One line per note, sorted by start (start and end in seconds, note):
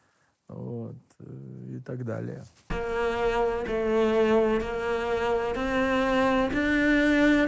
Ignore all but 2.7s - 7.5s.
2.70 3.65 A#3
3.67 4.60 A3
4.60 5.55 A#3
5.55 6.50 C4
6.53 7.48 D4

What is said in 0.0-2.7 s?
вот, э, и так далее.